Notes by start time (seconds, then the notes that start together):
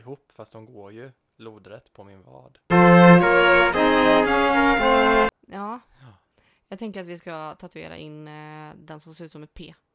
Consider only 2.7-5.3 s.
2.70 F3 F4 A4 C5
3.20 A#3 A#4 C#5
3.72 C4 D#4 G#4 D#5
4.24 C#4 F5
4.54 A#4
4.76 A3 C4 C5